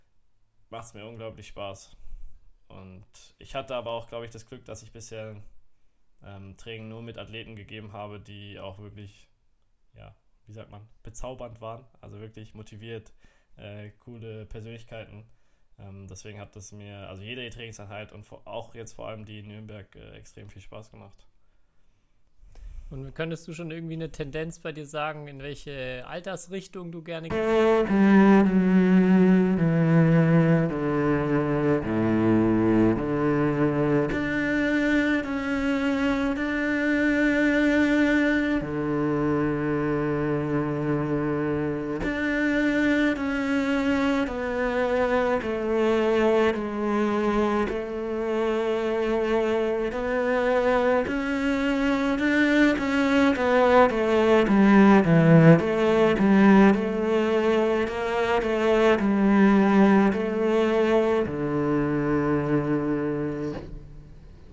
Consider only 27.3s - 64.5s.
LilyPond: \new Staff \with { instrumentName = "cello" } { \time 4/4 \tempo 4 = 53 a8 g8 fis4 e4 d4 | a,4 d4 d'4 cis'4 | d'2 d2~ | d4 d'4 cis'4 b4 |
a4 gis4 a2 | b4 cis'4 d'8 cis'8 b8 a8 | g8 e8 a8 g8 a4 ais8 a8 | g4 a4 d2 | }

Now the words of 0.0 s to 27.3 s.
macht es mir unglaublich Spaß. Und ich hatte aber auch, glaube ich, das Glück, dass ich bisher ähm, Training nur mit Athleten gegeben habe, die auch wirklich, ja, wie sagt man, bezaubernd waren, also wirklich motiviert, äh, coole Persönlichkeiten. Ähm, deswegen hat das mir, also jede Trainingseinheit und vor, auch jetzt vor allem die in Nürnberg äh, extrem viel Spaß gemacht. Und könntest du schon irgendwie eine Tendenz bei dir sagen, in welche Altersrichtung du gerne